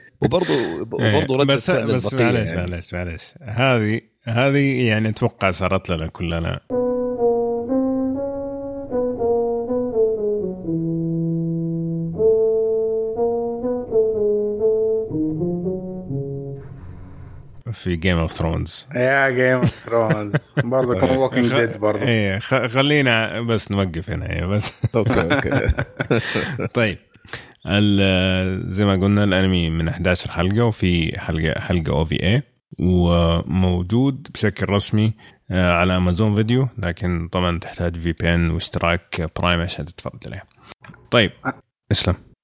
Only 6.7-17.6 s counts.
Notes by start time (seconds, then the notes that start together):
6.70 B3
7.17 A#3
7.68 C4
8.14 C#4
8.91 B3
9.18 A#3
9.67 B3
9.92 A3
10.17 G#3
10.40 F#3
10.64 E3
12.16 A3
13.16 A#3
13.62 B3
13.90 A3
14.14 G#3
14.59 A3
15.10 D#3
15.39 F3
15.63 F#3
16.08 C#3